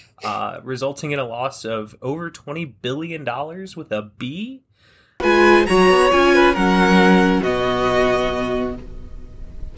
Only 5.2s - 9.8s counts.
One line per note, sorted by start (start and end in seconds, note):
5.20 5.67 G#3
5.20 5.66 F4
5.20 5.64 B4
5.20 5.66 G#5
5.66 5.89 F#3
5.66 6.10 F#4
5.66 6.34 C#5
5.66 6.10 A#5
5.89 6.11 B3
6.10 6.56 C#4
6.10 6.54 F4
6.10 6.55 G#5
6.34 6.53 B4
6.53 7.41 F#3
6.53 7.44 C#4
6.53 7.41 A#4
6.53 7.42 F#5
7.41 8.73 B2
7.41 8.77 B3
7.41 8.74 F#4
7.41 8.75 D#5